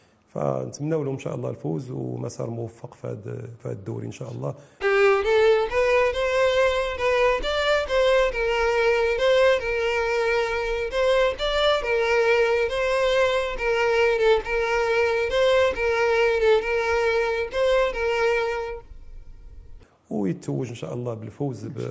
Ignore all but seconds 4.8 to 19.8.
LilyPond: \new Staff \with { instrumentName = "violin" } { \time 4/4 \tempo 4 = 137 g'4 a'4 b'4 c''4~ | c''4 b'4 d''4 c''4 | ais'2 c''4 ais'4~ | ais'2 c''4 d''4 |
ais'2 c''2 | ais'4. a'8 ais'2 | c''4 ais'4. a'8 ais'4~ | ais'4 c''4 ais'2 | }